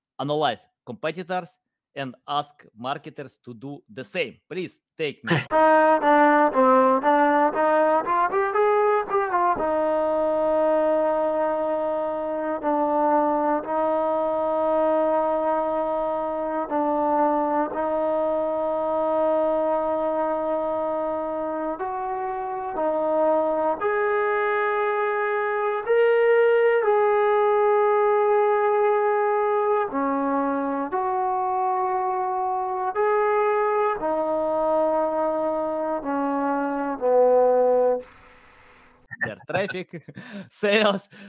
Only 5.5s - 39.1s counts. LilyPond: \new Staff \with { instrumentName = "trombone" } { \time 4/4 \tempo 4 = 59 dis'8 d'8 c'8 d'8 dis'8 f'16 g'16 gis'8 g'16 f'16 | dis'2. d'4 | dis'2. d'4 | dis'1 |
fis'4 dis'4 gis'2 | ais'4 gis'2. | cis'4 fis'2 gis'4 | dis'2 cis'4 b4 | }